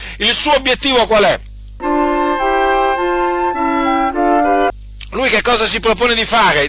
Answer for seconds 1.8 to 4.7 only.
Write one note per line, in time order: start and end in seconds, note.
1.80 2.38 D4
1.80 2.38 F4
1.80 3.54 C5
1.80 2.38 A5
2.38 2.96 E4
2.38 2.96 G4
2.38 2.96 G5
2.96 3.53 F4
2.96 3.82 A5
3.53 4.11 C#4
3.53 4.11 E4
3.53 4.12 E5
3.84 4.13 G5
4.11 4.70 D4
4.11 4.39 F4
4.11 4.42 A4
4.11 4.70 F5
4.43 4.70 G4
4.43 4.70 B4